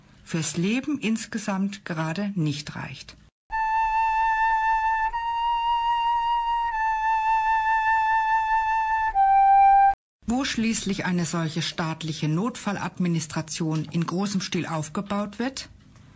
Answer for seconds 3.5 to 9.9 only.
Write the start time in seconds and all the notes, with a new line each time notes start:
3.50 A5
5.11 A#5
6.71 A5
9.13 G5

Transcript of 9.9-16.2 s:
Wo schließlich eine solche staatliche Notfalladministration in großem Stil aufgebaut wird,